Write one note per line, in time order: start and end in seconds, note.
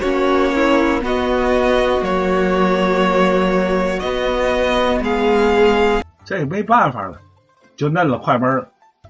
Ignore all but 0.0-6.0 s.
0.00 1.03 A#3
0.00 1.01 C#4
0.00 0.51 F#4
0.00 1.00 C#5
0.55 1.03 E4
1.01 2.01 B3
1.01 2.02 B3
1.01 5.03 F#4
1.01 2.03 D#5
2.01 4.02 F#3
2.01 4.01 A#3
2.01 3.99 C#5
3.99 4.99 B3
3.99 6.02 B3
3.99 4.99 D#5
4.99 5.99 G#3
4.99 6.02 G#4
4.99 6.02 F5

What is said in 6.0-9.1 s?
这也没办法了。就摁了快门了，